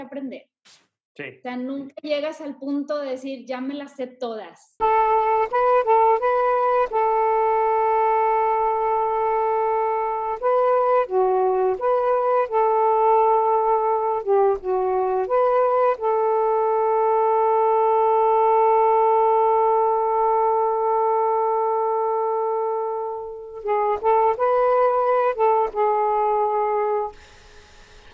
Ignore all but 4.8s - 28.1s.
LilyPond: \new Staff \with { instrumentName = "saxophone" } { \time 4/4 \tempo 4 = 86 a'4 b'8 a'8 b'4 a'4~ | a'1 | b'4 fis'4 b'4 a'4~ | a'4. g'8 fis'4 b'4 |
a'1~ | a'1~ | a'2. gis'8 a'8 | b'4. a'8 gis'2 | }